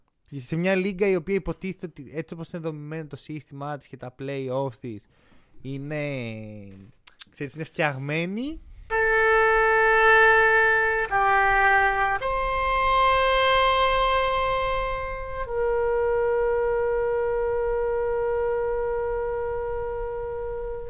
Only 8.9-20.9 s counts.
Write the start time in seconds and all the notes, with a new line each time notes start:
8.90 A4
11.09 G4
12.21 C5
15.46 A#4